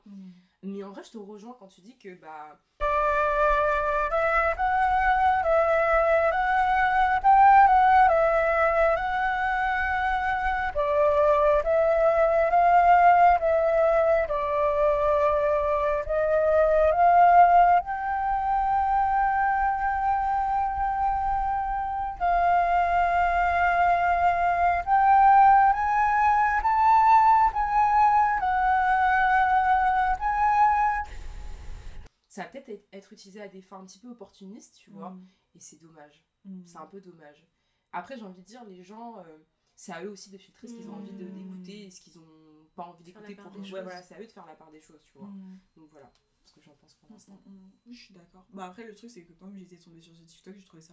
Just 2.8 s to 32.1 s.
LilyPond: \new Staff \with { instrumentName = "flute" } { \time 4/4 \tempo 4 = 68 d''4. e''8 fis''4 e''4 | fis''4 g''8 fis''8 e''4 fis''4~ | fis''4 d''4 e''4 f''4 | e''4 d''2 dis''4 |
f''4 g''2.~ | g''2 f''2~ | f''4 g''4 gis''4 a''4 | gis''4 fis''2 gis''4 | }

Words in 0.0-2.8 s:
Mmh. Mais en vrai, je te rejoins quand tu dis que bah,